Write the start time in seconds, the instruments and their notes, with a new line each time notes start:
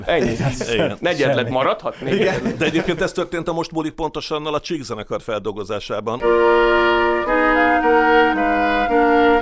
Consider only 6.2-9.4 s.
6.20 bassoon A#3, clarinet F4, oboe A#4, flute D5
7.23 bassoon B3, clarinet D#4, oboe G#4, flute D#5
7.54 flute F5
7.80 bassoon A#3, oboe A#4, flute F#5
8.33 bassoon G#3, oboe B4, flute F5
8.87 bassoon A#3, clarinet D4, oboe A#4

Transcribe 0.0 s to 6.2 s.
ennyi. Igen. Negyed lett maradhat? Négy negyed. De egyébként ez történt a most múlik pontosan a Csík zenekar feldolgozásában.